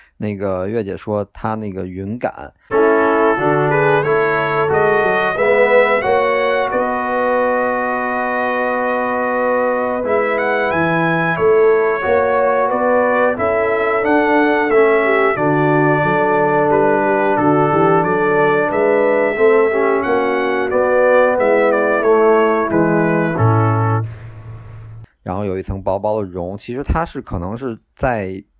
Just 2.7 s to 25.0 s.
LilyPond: <<
  \new Staff \with { instrumentName = "trumpet" } { \time 4/4 \tempo 4 = 90 a'4. b'8 cis''4 dis''4 | e''4 fis''4 dis''2~ | dis''2. e''8 fis''8 | gis''4 cis''2 d''4 |
e''4 fis''4 e''4 d''4~ | d''4 b'4 a'4 d''4 | e''2 fis''4 d''4 | e''8 d''8 cis''4 b'4 a'4 | }
  \new Staff \with { instrumentName = "horn" } { \time 4/4 e'4 fis'8 gis'8 a'2 | b'4 cis''4 b'2~ | b'1~ | b'4 a'4 cis''4 b'4 |
a'2~ a'8 g'8 fis'4 | a'4. g'8 fis'8 g'8 a'4 | b'4 a'8 g'8 fis'2 | e'1 | }
  \new Staff \with { instrumentName = "trombone" } { \time 4/4 cis'4 d'4 e'4 fis'4 | b4 fis'2.~ | fis'2. e'4~ | e'2 fis'2 |
e'4 d'4 cis'4 d'4~ | d'1~ | d'4 c'8 cis'4. b4~ | b4 a4 gis4 cis'4 | }
  \new Staff \with { instrumentName = "tuba" } { \time 4/4 a4 d4 a4 gis8 fis8 | gis4 ais4 b2~ | b2. gis4 | e4 a4 ais4 b4 |
cis'4 d'4 a4 d4 | fis4 g4 d8 e8 fis4 | gis4 a4 ais4 b4 | gis4 a4 e4 a,4 | }
>>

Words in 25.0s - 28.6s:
然后有一层薄薄的绒，其实它是可能是在